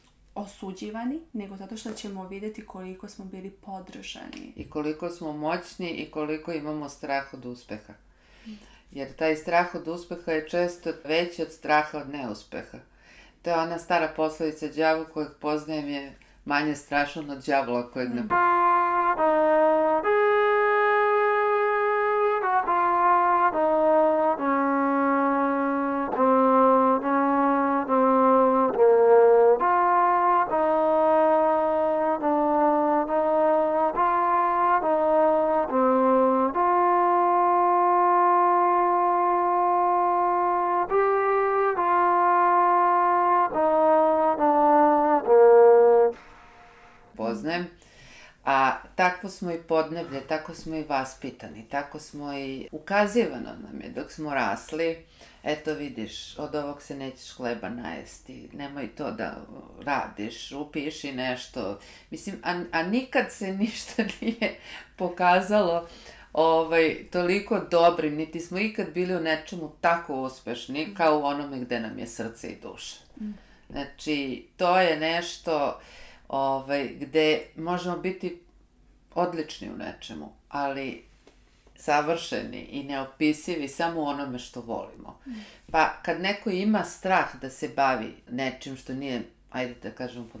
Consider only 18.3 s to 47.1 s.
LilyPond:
\new Staff \with { instrumentName = "trombone" } { \time 4/4 \tempo 4 = 69 f'4 dis'4 gis'2~ | gis'8. fis'16 f'4 dis'4 cis'4~ | cis'4 c'4 cis'4 c'4 | ais4 f'4 dis'2 |
d'4 dis'4 f'4 dis'4 | c'4 f'2.~ | f'2 g'4 f'4~ | f'4 dis'4 d'4 ais4 | }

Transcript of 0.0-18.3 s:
osuđivani, nego zato što ćemo videti koliko smo bili podržani. I koliko smo moćni i koliko imamo strah od uspeha. Jer taj strah od uspeha je često veći od straha od neuspeha. To je ona stara poslovica, đavo kojeg poznajem je manje strašan od đavola kojeg ne mhm.